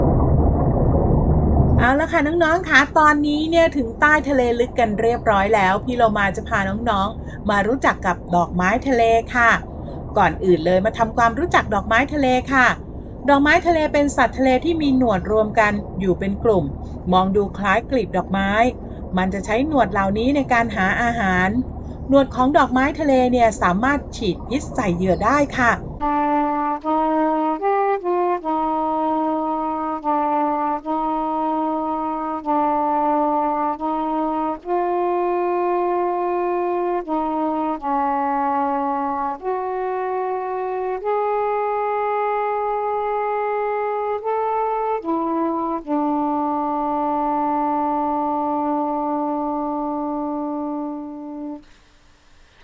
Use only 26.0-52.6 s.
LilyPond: \new Staff \with { instrumentName = "saxophone" } { \time 4/4 \tempo 4 = 75 d'4 dis'4 g'8 f'8 dis'4~ | dis'4 d'4 dis'2 | d'4.~ d'16 dis'4 f'4~ f'16~ | f'4.~ f'16 dis'4 cis'4~ cis'16~ |
cis'8. fis'2 gis'4~ gis'16~ | gis'2~ gis'8. a'4 e'16~ | e'8. d'2.~ d'16~ | d'1 | }